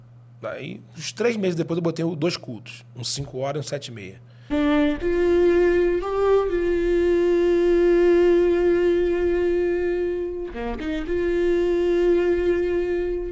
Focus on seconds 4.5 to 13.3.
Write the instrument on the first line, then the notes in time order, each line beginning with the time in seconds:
viola
4.50 D4
5.01 F4
6.01 G4
6.49 F4
10.53 A#3
10.80 D#4
11.07 F4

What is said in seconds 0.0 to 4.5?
daí, uns três meses depois eu botei dois cultos, uns 5 horas e uns 7 e meia.